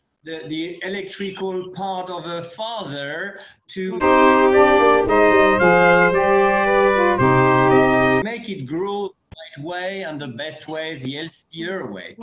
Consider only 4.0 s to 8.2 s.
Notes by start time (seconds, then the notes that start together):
4.00 C4 D#4 G4 C5
4.52 D4 D5
4.79 A#3
5.06 G#3 D#4 C5 D#5
5.30 G3
5.59 F3 G#4 F5
6.11 G3 G4 D5
6.66 B4
6.93 F4
7.17 C3 D#4 G4 C5
7.70 C4 D#5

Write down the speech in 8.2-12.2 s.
make it grow the right way and the best way, the healthier way mm-hmm.